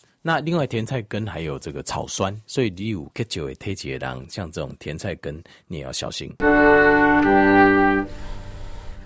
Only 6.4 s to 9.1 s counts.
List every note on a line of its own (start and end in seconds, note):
6.40 7.23 D3
6.40 8.05 D4
6.40 7.22 F#4
6.40 7.22 A4
7.23 8.05 G2
7.23 8.05 G4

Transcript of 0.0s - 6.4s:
那另外甜菜根还有这个草酸，所以你有喝酒的体质的，像这种甜菜根你也要小心。